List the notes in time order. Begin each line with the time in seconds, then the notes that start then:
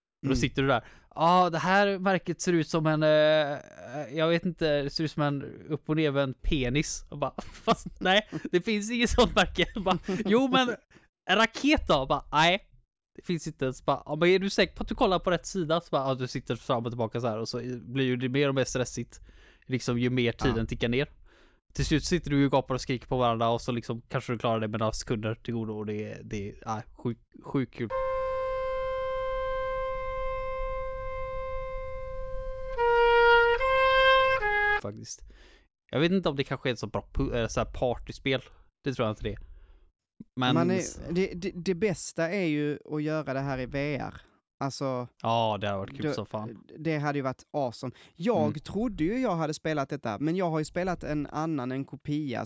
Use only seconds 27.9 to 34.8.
27.90 C5
32.76 A#4
33.59 C5
34.40 G#4